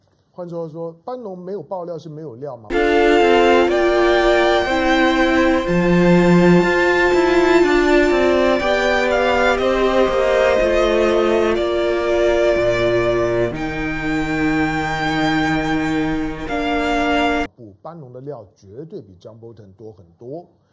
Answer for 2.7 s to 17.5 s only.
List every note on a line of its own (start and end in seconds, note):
2.70 3.20 D4
2.70 4.67 F4
2.70 3.68 A4
2.70 3.70 F5
3.20 3.67 C4
3.67 4.66 A#3
3.67 4.65 D5
3.67 5.67 G5
4.65 5.64 C4
4.65 5.65 E4
4.65 7.60 C5
5.65 6.62 F3
5.65 8.60 F4
5.65 8.59 A5
6.62 7.11 F4
7.13 7.62 E4
7.62 8.10 D4
7.62 9.60 D5
8.10 8.60 C4
8.59 9.58 B3
8.59 10.58 G4
8.59 9.08 G5
9.10 9.57 F5
9.57 10.07 C4
9.57 11.56 C5
9.57 11.54 D#5
10.08 10.57 A#3
10.60 11.57 A3
10.60 13.52 F4
11.55 12.56 A#3
11.55 17.46 A#4
11.55 13.52 D5
12.56 13.51 A#2
13.51 16.46 D#3
13.51 16.47 D#4
13.51 16.48 G5
16.47 17.46 A#3
16.47 17.46 D4
16.47 17.46 F5